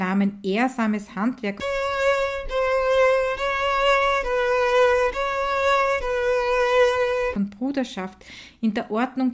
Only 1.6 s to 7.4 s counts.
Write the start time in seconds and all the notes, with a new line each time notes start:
1.60 C#5
2.49 C5
3.37 C#5
4.23 B4
5.13 C#5
6.00 B4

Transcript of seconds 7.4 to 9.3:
und Bruderschaft in der Ordnung